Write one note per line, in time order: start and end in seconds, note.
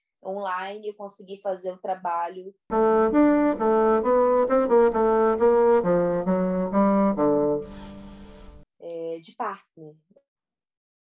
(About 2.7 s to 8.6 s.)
2.70 3.11 A3
3.11 3.55 D4
3.58 4.02 A3
4.02 4.47 B3
4.48 4.68 C4
4.68 4.90 A#3
4.92 5.37 A3
5.38 5.83 A#3
5.83 6.25 F3
6.25 6.70 F#3
6.71 7.15 G3
7.15 7.60 D3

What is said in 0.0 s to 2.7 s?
online eu consegui fazer o trabalho